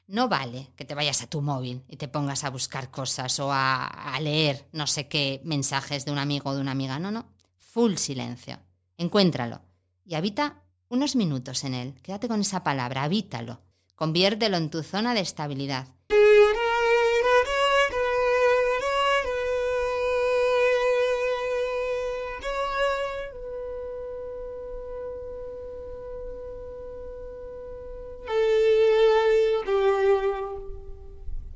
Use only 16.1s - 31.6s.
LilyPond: \new Staff \with { instrumentName = "violin" } { \time 4/4 \tempo 4 = 133 gis'4 ais'4. b'8 cis''4 | b'2 cis''4 b'4~ | b'1~ | b'2 cis''2 |
b'1~ | b'1~ | b'2. a'4~ | a'2 g'2 | }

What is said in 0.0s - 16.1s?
No vale que te vayas a tu móvil y te pongas a buscar cosas o a, leer no sé qué mensajes de un amigo o de una amiga. No, no. Full silencio. Encuéntralo y habita unos minutos en él. Quédate con esa palabra, habítalo. Conviértelo en tu zona de estabilidad